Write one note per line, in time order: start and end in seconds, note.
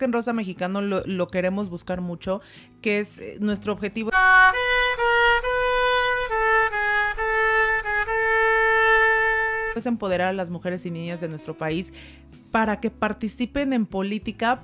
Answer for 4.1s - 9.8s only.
4.11 4.53 F#4
4.53 4.96 B4
4.97 5.41 A#4
5.42 6.29 B4
6.29 6.70 A4
6.70 7.14 G#4
7.17 7.83 A4
7.83 8.05 G#4
8.06 9.76 A4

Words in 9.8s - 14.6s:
es empoderar a las mujeres y niñas de nuestro país para que participen en política,